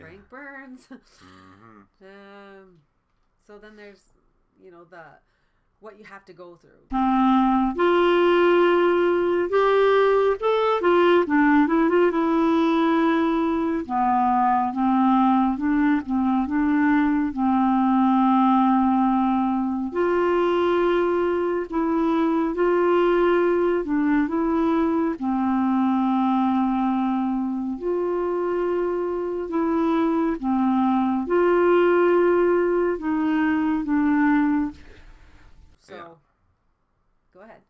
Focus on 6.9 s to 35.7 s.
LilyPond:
\new Staff \with { instrumentName = "clarinet" } { \time 4/4 \tempo 4 = 69 c'4 f'2 g'4 | a'8 f'8 d'8 e'16 f'16 e'2 | b4 c'4 d'8 c'8 d'4 | c'2. f'4~ |
f'4 e'4 f'4. d'8 | e'4 c'2. | f'2 e'4 c'4 | f'2 dis'4 d'4 | }